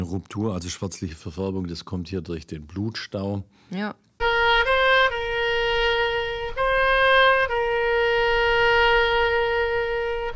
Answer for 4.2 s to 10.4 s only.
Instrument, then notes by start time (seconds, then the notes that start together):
oboe
4.20 A#4
4.65 C5
5.10 A#4
6.56 C5
7.49 A#4